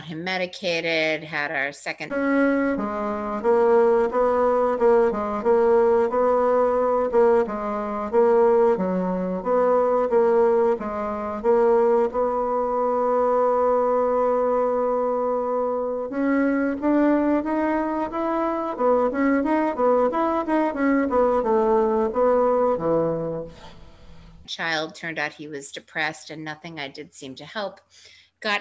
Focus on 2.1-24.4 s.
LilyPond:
\new Staff \with { instrumentName = "bassoon" } { \time 4/4 \tempo 4 = 90 cis'4 gis4 ais4 b4 | ais8 gis8 ais4 b4. ais8 | gis4 ais4 fis4 b4 | ais4 gis4 ais4 b4~ |
b1~ | b4 cis'4 d'4 dis'4 | e'4 b8 cis'8 dis'8 b8 e'8 dis'8 | cis'8 b8 a4 b4 e4 | }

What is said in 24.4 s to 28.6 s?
child. Turned out he was depressed, and nothing I did seemed to help got